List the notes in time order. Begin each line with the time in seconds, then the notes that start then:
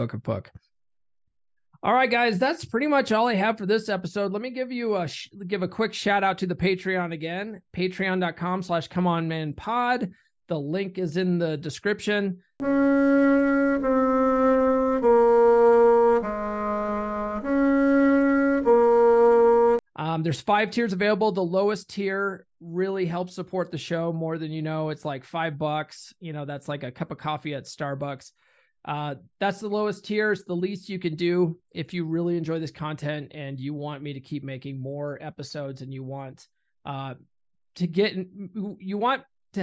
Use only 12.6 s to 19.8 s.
12.60 C#4
13.81 C4
15.01 A#3
16.22 G#3
17.42 C#4
18.64 A#3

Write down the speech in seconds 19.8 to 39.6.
Um, there's five tiers available. The lowest tier really helps support the show more than you know. It's like five bucks. You know, that's like a cup of coffee at Starbucks. Uh, that's the lowest tier. It's the least you can do if you really enjoy this content and you want me to keep making more episodes and you want uh, to get you want to